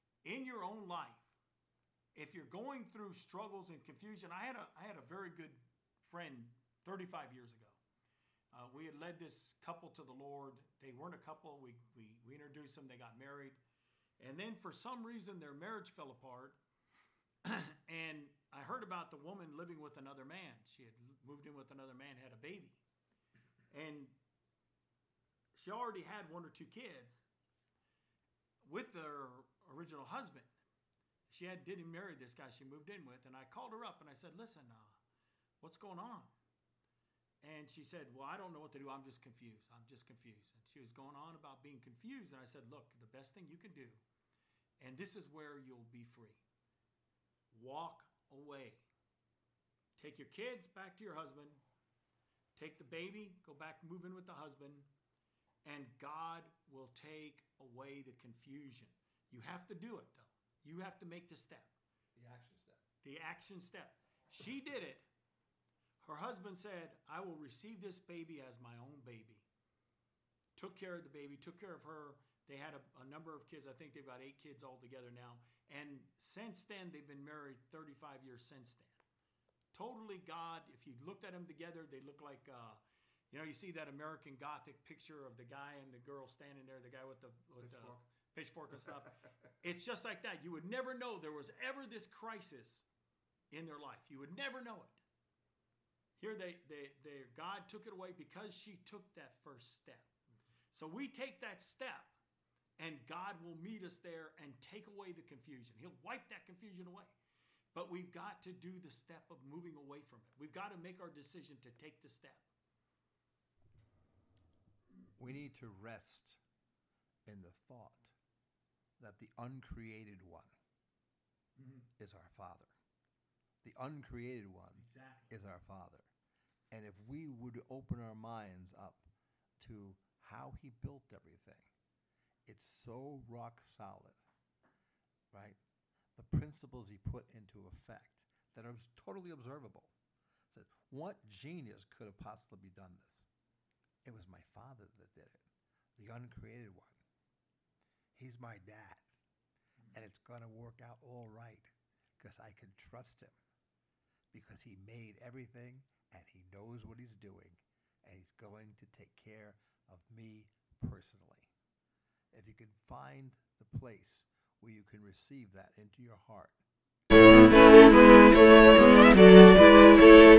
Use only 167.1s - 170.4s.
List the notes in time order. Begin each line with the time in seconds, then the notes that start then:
167.10 A2 A3 E4 C#5
167.30 B3
167.51 A3 C#4 B4
167.71 A4
167.91 G#3 B3 B4
168.34 A3 C#5
168.77 G#3 B3
168.95 D5
169.02 E5
169.14 F#3 F#4 A4 D5
169.56 G#3 E4 B4
169.96 A3 A4 C#5